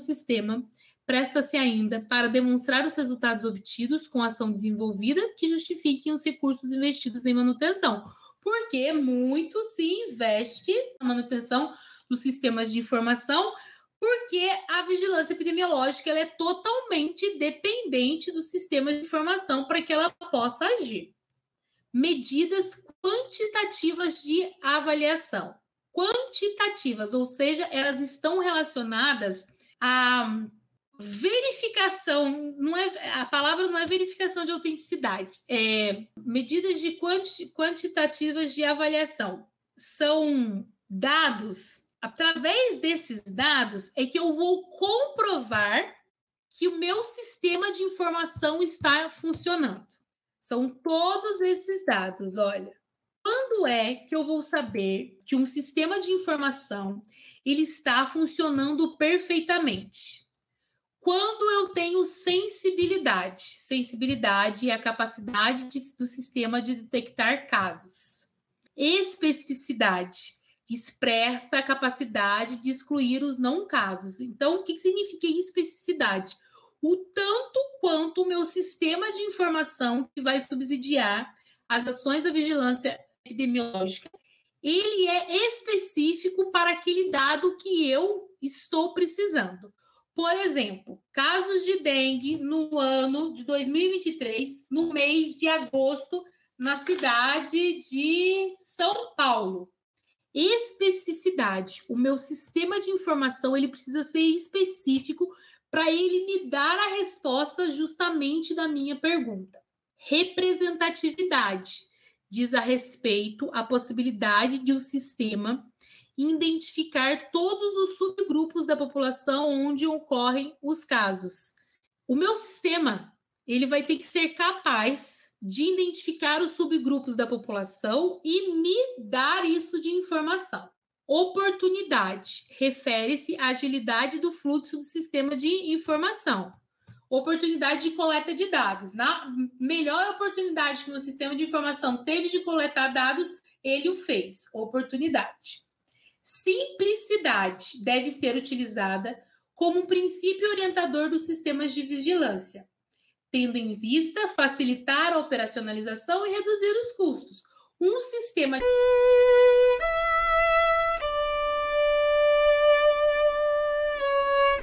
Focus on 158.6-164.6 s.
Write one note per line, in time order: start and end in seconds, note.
158.60 159.79 B4
159.79 160.99 E5
161.00 163.99 D5
163.99 164.59 C#5